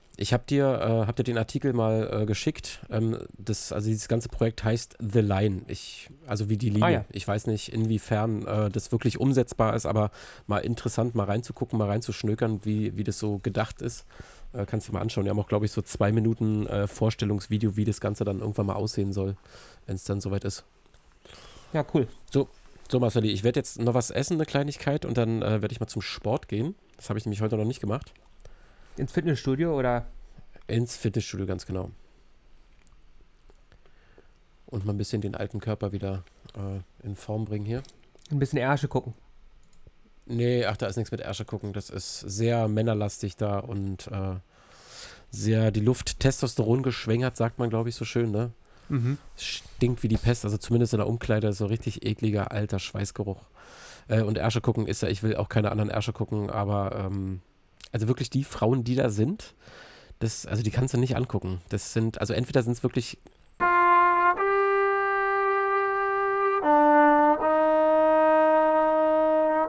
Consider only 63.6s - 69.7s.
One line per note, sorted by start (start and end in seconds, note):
63.60 64.36 F4
64.37 66.62 G4
66.62 67.38 D4
67.41 69.69 D#4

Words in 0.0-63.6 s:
Ich habe dir, äh, hab dir den Artikel mal äh, geschickt. Ähm, das, also dieses ganze Projekt heißt The Line. Ich, also wie die Linie. Ah, ja. Ich weiß nicht, inwiefern äh, das wirklich umsetzbar ist, aber mal interessant, mal reinzugucken, mal reinzuschnökern, wie, wie das so gedacht ist. Äh, kannst du mal anschauen. Die haben auch, glaube ich, so zwei Minuten äh, Vorstellungsvideo, wie das Ganze dann irgendwann mal aussehen soll, wenn es dann soweit ist. Ja, cool. So, Marceli, ich werde jetzt noch was essen, eine Kleinigkeit, und dann äh, werde ich mal zum Sport gehen. Das habe ich nämlich heute noch nicht gemacht. Ins Fitnessstudio oder Ins Fitnessstudio, ganz genau. Und mal ein bisschen den alten Körper wieder äh, in Form bringen hier. ein bisschen Ärsche gucken. Nee, ach, da ist nichts mit Ärsche gucken. Das ist sehr männerlastig da und äh, sehr die Luft Testosteron geschwängert, sagt man, glaube ich, so schön, ne? Mhm. Stinkt wie die Pest, also zumindest in der Umkleide, so richtig ekliger, alter Schweißgeruch. Äh, und Ärsche gucken ist ja, ich will auch keine anderen Ärsche gucken, aber ähm, also wirklich die Frauen, die da sind, das, also die kannst du nicht angucken. Das sind, also entweder sind es wirklich